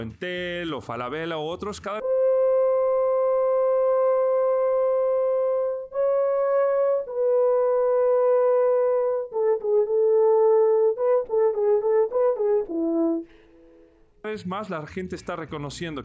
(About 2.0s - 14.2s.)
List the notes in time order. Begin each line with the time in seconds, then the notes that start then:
2.00 C5
5.91 C#5
7.06 B4
9.32 A4
9.60 G#4
9.86 A4
10.96 B4
11.29 A4
11.54 G#4
11.81 A4
12.11 B4
12.36 G#4
12.68 E4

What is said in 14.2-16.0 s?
vez más la gente está reconociendo